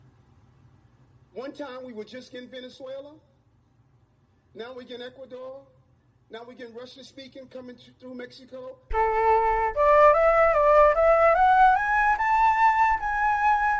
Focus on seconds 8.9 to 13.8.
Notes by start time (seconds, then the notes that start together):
8.92 A4
9.75 D5
10.13 E5
10.53 D5
10.94 E5
11.35 F#5
11.75 G#5
12.17 A5
12.99 G#5